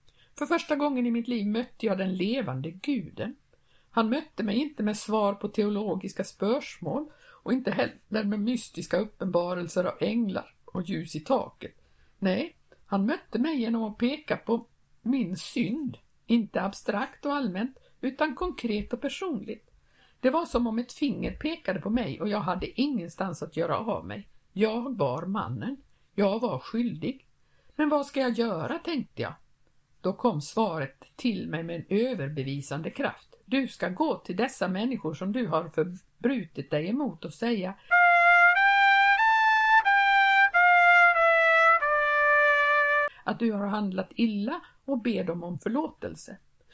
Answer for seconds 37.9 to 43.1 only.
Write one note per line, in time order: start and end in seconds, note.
37.90 38.55 F5
38.55 39.17 G5
39.17 39.83 A5
39.84 40.49 G5
40.53 41.14 F5
41.14 41.80 E5
41.80 43.08 D5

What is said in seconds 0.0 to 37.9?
För första gången i mitt liv mötte jag den levande guden. Han mötte mig inte med svar på teologiska spörsmål och inte heller med mystiska uppenbarelser av änglar och ljus i taket. Nej, han mötte mig genom att peka på min synd, inte abstrakt och allmänt, utan konkret och personligt. Det var som om ett finger pekade på mig och jag hade ingenstans att göra av mig. Jag var mannen. Jag var skyldig. Men vad ska jag göra, tänkte jag. Då kom svaret till mig med en överbevisande kraft. Du ska gå till dessa människor som du har förbrutit dig emot och säga